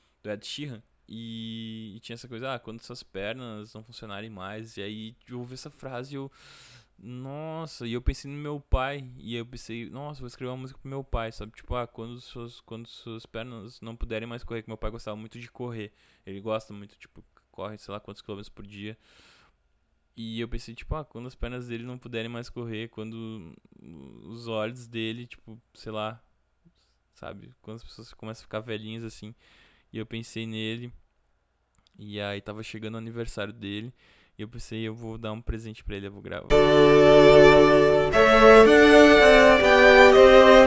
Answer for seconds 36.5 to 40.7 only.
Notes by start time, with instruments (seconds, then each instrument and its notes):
36.50 cello D3, viola F#4, violin A4 D5
38.12 cello A3, viola A4, violin C#5 E5
38.65 cello D4, violin D5 F#5
39.19 cello C4
39.58 cello B3, viola G4, violin G5
40.12 cello C4, violin C5 D#5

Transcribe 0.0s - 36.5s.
do Ed Sheeran. E, e, tinha essa coisa, ah, quando suas pernas não funcionarem mais. E aí eu ouvi essa frase e eu. Nossa, e eu pensei no meu pai. E eu pensei, nossa, vou escrever uma música pro meu pai, sabe? Tipo, ah, quando suas, quando suas pernas não puderem mais correr, que meu pai gostava muito de correr. Ele gosta muito, tipo, corre sei lá quantos quilômetros por dia. E eu pensei, tipo, ah, quando as pernas dele não puderem mais correr, quando os olhos dele, tipo, sei lá, sabe? Quando as pessoas começam a ficar velhinhas assim. E eu pensei nele. E aí tava chegando o aniversário dele. E eu pensei, eu vou dar um presente para ele, eu vou gravar,